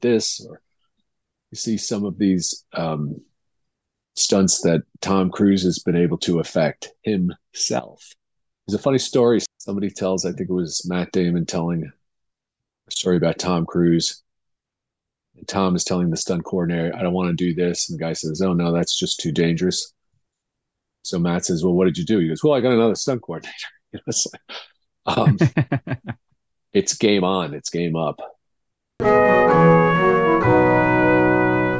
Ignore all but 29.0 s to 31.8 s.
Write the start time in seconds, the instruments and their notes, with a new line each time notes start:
29.00 double bass G#3, horn B3, saxophone G#4, trumpet D#5
29.26 double bass F#3
29.49 double bass E3, trumpet C#5
29.95 double bass F#3, horn A#3, saxophone F#4
30.21 saxophone E4
30.41 double bass B2, horn F#3, saxophone D#4, trumpet B4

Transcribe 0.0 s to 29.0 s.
this, or you see some of these um, stunts that Tom Cruise has been able to affect himself. There's a funny story somebody tells. I think it was Matt Damon telling a story about Tom Cruise Tom is telling the stunt coordinator, I don't want to do this. And the guy says, Oh, no, that's just too dangerous. So Matt says, Well, what did you do? He goes, Well, I got another stunt coordinator. it's, like, um, it's game on, it's game up.